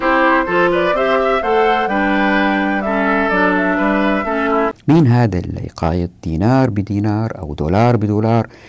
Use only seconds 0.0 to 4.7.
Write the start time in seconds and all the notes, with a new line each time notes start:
0.00 C4 E4 G4 C5
0.46 F3 F4 A4
0.71 B4 D5
0.92 C4 G4 C5 E5
1.19 E5
1.42 A3 A4 C5 F#5
1.86 G3 D4 B4 G5
2.81 C#4 A4 E5
3.29 F#3 D4 D5
3.56 E5
3.77 G3 B4
4.24 A3 C#4 A4
4.50 E4